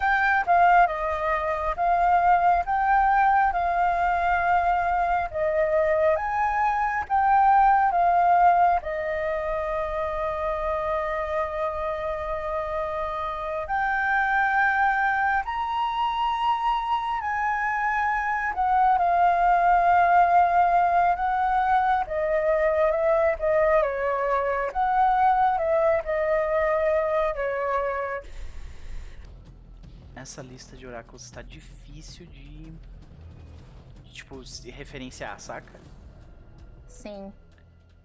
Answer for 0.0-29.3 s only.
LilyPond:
\new Staff \with { instrumentName = "flute" } { \time 4/4 \tempo 4 = 68 g''8 f''8 dis''4 f''4 g''4 | f''2 dis''4 gis''4 | g''4 f''4 dis''2~ | dis''2.~ dis''8 g''8~ |
g''4. ais''2 gis''8~ | gis''4 fis''8 f''2~ f''8 | fis''4 dis''4 e''8 dis''8 cis''4 | fis''4 e''8 dis''4. cis''4 | }